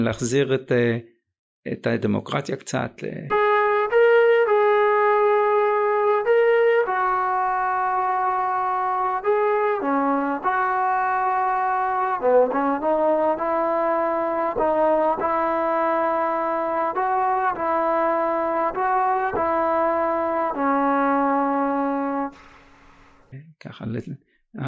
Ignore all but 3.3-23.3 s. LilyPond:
\new Staff \with { instrumentName = "trombone" } { \time 4/4 \tempo 4 = 101 gis'4 ais'4 gis'2~ | gis'4 ais'4 fis'2~ | fis'2 gis'4 cis'4 | fis'2. b8 cis'8 |
dis'4 e'2 dis'4 | e'2. fis'4 | e'2 fis'4 e'4~ | e'4 cis'2. | }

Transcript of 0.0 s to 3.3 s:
להחזיר את, את הדמוקרטיה קצת,